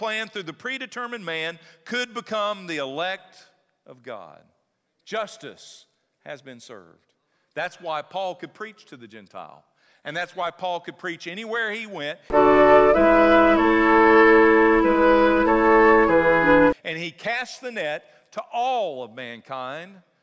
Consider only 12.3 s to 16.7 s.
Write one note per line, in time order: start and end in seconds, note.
12.30 12.93 D3
12.30 12.92 F#4
12.30 12.94 A4
12.30 12.93 D5
12.92 13.58 G#3
12.92 16.39 E4
12.92 13.57 B4
12.92 13.56 E5
13.56 14.83 A3
13.56 14.83 A4
13.56 14.82 C#5
14.83 15.44 G#3
14.83 15.45 B4
14.83 15.46 B4
15.44 16.07 A3
15.44 16.07 A4
15.44 16.09 C#5
16.07 16.71 E3
16.07 16.70 G#4
16.07 16.72 B4
16.40 16.72 D4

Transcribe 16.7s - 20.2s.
and he cast the net to all of mankind,